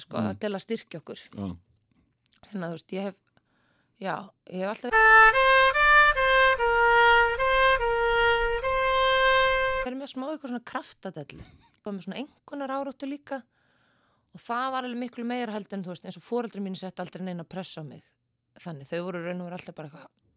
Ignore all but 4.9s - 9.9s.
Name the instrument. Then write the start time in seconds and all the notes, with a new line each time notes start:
oboe
4.91 A4
5.33 C5
5.73 D5
6.15 C5
6.58 A#4
7.38 C5
7.79 A#4
8.62 C5